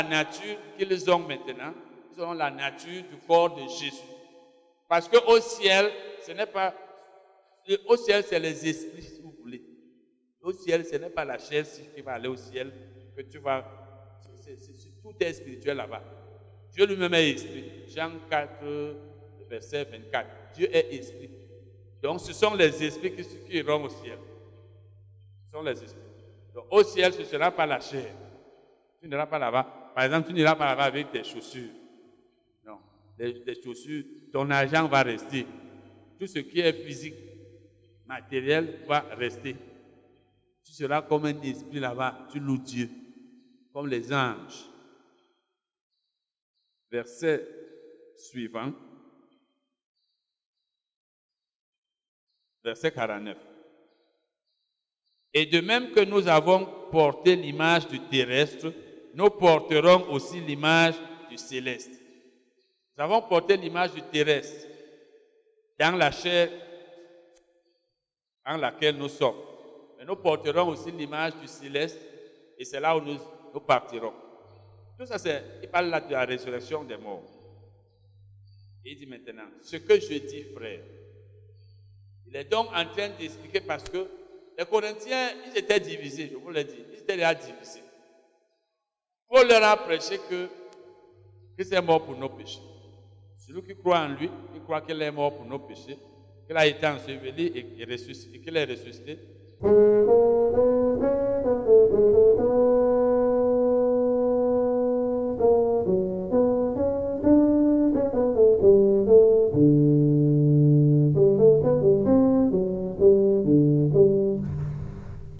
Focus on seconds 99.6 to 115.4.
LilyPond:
\new Staff \with { instrumentName = "tuba" } { \time 4/4 \tempo 4 = 130 gis4 ais4 b4 cis'4 | b8 a8 gis8 a8 b2~ | b1~ | b8 ais4 fis4 b4 cis'8~ |
cis'8 d'4. cis'8 b8 a8 g8~ | g8 a4 d2~ d8~ | d4 g8 a8 b8 g8 c'4 | fis4 g4 d4 g4 | }